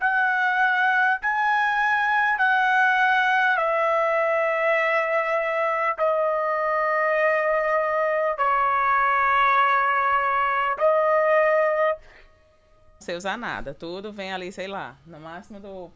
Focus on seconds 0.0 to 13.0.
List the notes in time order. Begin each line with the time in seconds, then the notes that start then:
0.00 F#5
1.21 G#5
2.38 F#5
3.56 E5
5.98 D#5
8.37 C#5
10.78 D#5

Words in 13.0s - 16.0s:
sei usar nada. Tudo vem ali, sei lá. No máximo do